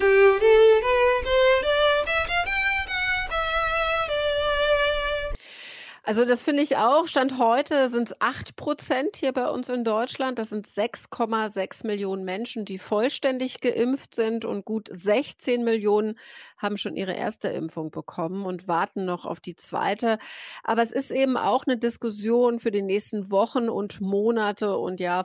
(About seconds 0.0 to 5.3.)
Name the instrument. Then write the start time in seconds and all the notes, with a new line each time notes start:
violin
0.00 G4
0.40 A4
0.81 B4
1.25 C5
1.63 D5
2.06 E5
2.27 F5
2.45 G5
2.87 F#5
3.30 E5
4.08 D5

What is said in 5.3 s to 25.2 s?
Also das finde ich auch. Stand heute sind es 8 Prozent hier bei uns in Deutschland. Das sind 6,6 Millionen Menschen, die vollständig geimpft sind und gut 16 Millionen haben schon ihre erste Impfung bekommen und warten noch auf die zweite. Aber es ist eben auch eine Diskussion für die nächsten Wochen und Monate und ja